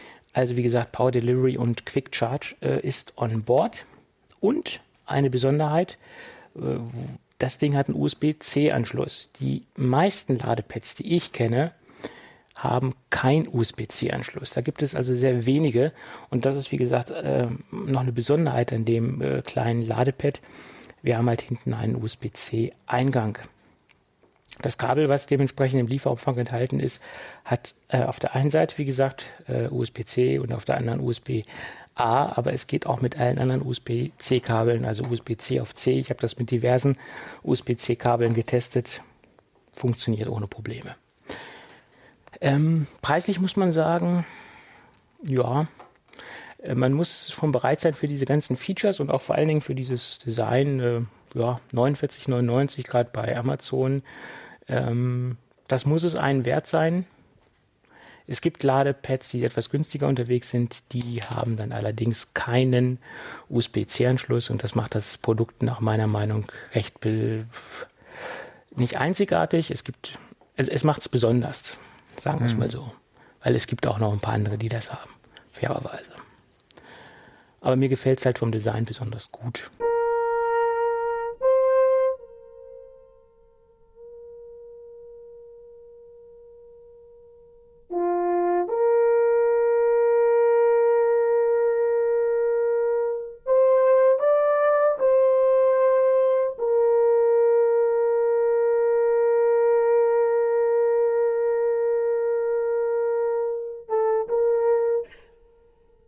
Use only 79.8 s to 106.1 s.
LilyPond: \new Staff \with { instrumentName = "horn" } { \time 4/4 \tempo 4 = 76 ais'2 c''4 ais'4~ | ais'1~ | ais'2~ ais'16 f'4 ais'8.~ | ais'1~ |
ais'4~ ais'16 c''4 d''4 c''8.~ | c''4~ c''16 ais'2~ ais'8.~ | ais'1~ | ais'2~ ais'8 a'8 ais'4 | }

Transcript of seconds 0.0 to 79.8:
Also wie gesagt, Power Delivery und Quick Charge äh, ist on board. Und eine Besonderheit, äh, das Ding hat einen USB-C-Anschluss. Die meisten Ladepads, die ich kenne, haben kein USB-C-Anschluss. Da gibt es also sehr wenige und das ist wie gesagt äh, noch eine Besonderheit an dem äh, kleinen Ladepad. Wir haben halt hinten einen USB-C-Eingang. Das Kabel, was dementsprechend im Lieferumfang enthalten ist, hat äh, auf der einen Seite, wie gesagt, äh, USB-C und auf der anderen USB-A, aber es geht auch mit allen anderen USB-C-Kabeln, also USB-C auf C. Ich habe das mit diversen USB-C-Kabeln getestet. Funktioniert ohne Probleme. Ähm, preislich muss man sagen, ja, äh, man muss schon bereit sein für diese ganzen Features und auch vor allen Dingen für dieses Design, äh, ja, 49,99 gerade bei Amazon. Ähm, das muss es einen wert sein. Es gibt Ladepads, die etwas günstiger unterwegs sind, die haben dann allerdings keinen USB-C-Anschluss und das macht das Produkt nach meiner Meinung recht nicht einzigartig. Es gibt, es, es macht es besonders, sagen wir es mhm. mal so. Weil es gibt auch noch ein paar andere, die das haben, fairerweise. Aber mir gefällt es halt vom Design besonders gut.